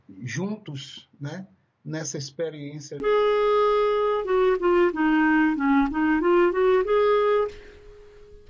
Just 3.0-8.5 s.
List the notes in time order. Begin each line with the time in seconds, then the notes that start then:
3.00 G#4
4.24 F#4
4.59 F4
4.92 D#4
5.55 C#4
5.90 D#4
6.20 F4
6.51 F#4
6.84 G#4